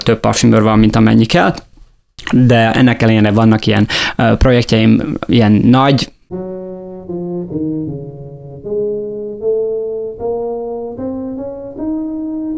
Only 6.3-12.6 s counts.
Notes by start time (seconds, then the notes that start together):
6.30 F#3
7.08 F3
7.50 D#3
7.86 C#3
8.64 G#3
9.40 A3
10.19 A#3
10.98 C4
11.36 C#4
11.78 D#4